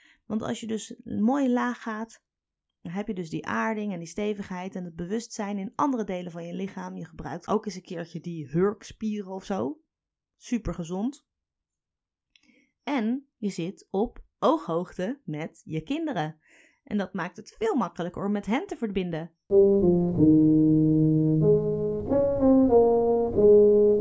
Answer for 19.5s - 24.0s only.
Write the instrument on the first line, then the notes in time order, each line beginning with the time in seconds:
tuba
19.50 G3
19.82 F3
20.17 D#3
21.41 G#3
22.10 C#4
22.39 C4
22.69 A#3
23.36 G#3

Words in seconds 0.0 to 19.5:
Want als je dus mooi laag gaat, dan heb je dus die aarding en die stevigheid en het bewustzijn in andere delen van je lichaam. Je gebruikt ook eens een keertje die hurkspieren of zo. Super gezond. En je zit op ooghoogte met je kinderen. En dat maakt het veel makkelijker om met hen te verbinden.